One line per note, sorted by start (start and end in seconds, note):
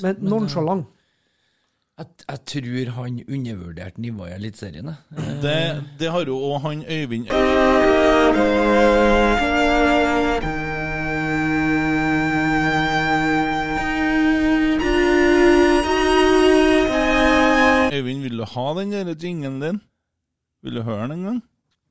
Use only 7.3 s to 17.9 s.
7.30 7.82 C4
7.30 9.38 D#4
7.30 8.34 G4
7.30 8.33 D#5
7.84 8.34 A#3
8.33 9.38 G#3
8.33 9.36 C5
8.33 10.40 F5
9.36 10.42 A#3
9.36 10.40 D4
9.36 15.83 A#4
10.40 13.76 D#3
10.40 14.79 D#4
10.40 14.78 G5
13.76 14.79 D#4
14.78 15.83 D4
14.78 15.83 F4
14.78 16.85 A#5
15.83 16.87 D#4
15.83 16.87 F#4
15.83 17.89 D#5
16.87 17.90 C4
16.87 17.90 D#4
16.87 17.90 G#5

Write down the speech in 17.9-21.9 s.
Øyvind, vil du ha den der jinglen din? Vil du høre den en gang?